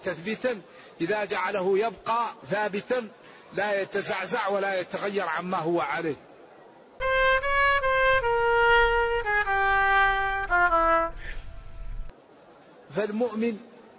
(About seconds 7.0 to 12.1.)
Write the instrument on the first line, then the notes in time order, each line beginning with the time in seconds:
oboe
7.00 C5
7.41 C#5
7.81 C5
8.22 A#4
9.24 G#4
9.45 G4
10.49 F4
10.69 E4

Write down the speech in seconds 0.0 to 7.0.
تثبيتا. إذا جعله يبقى ثابتا لا يتزعزع ولا يتغير عما هو عليه.